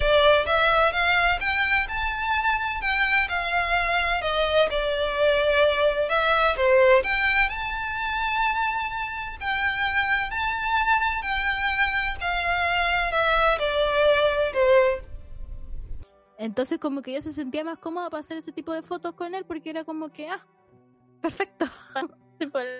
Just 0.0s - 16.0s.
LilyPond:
\new Staff \with { instrumentName = "violin" } { \time 4/4 \tempo 4 = 128 d''4 e''4 f''4 g''4 | a''2 g''4 f''4~ | f''4 dis''4 d''2~ | d''4 e''4 c''4 g''4 |
a''1 | g''2 a''2 | g''2 f''2 | e''4 d''2 c''4 | }